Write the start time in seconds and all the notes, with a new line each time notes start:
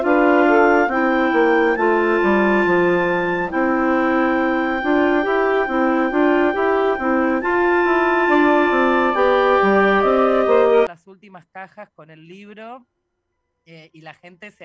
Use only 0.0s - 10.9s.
0.00 D4 F4 B4 F5
0.46 A4
0.87 C4 E4 C5 G5
1.32 A#3
1.76 A3 F4 A5
2.23 G3
2.65 F3
3.49 C4 E4 G5
4.82 D4 F4
5.22 E4 G4
5.67 C4 E4
6.10 D4 F4
6.53 E4 G4
6.98 C4 E4
7.41 F4 A5
7.85 E4
8.28 D4 D5
8.70 C4
9.14 B3 G4 G5
9.62 G3
10.01 C4 D#5
10.46 A#3 C5
10.69 A#4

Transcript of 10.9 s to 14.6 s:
las últimas cajas con el libro eh, y la gente se